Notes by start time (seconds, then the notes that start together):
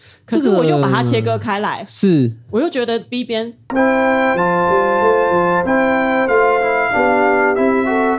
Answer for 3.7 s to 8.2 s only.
3.70 C4 E4 C5 G5
4.34 F3 F4 A5
4.68 G3
5.00 A3
5.29 F3
5.64 C4 E4 G5
6.27 A3 F4 F5
6.61 E4
6.91 B3 D4 G4
7.55 C4 E4 E5
7.85 F#4 A4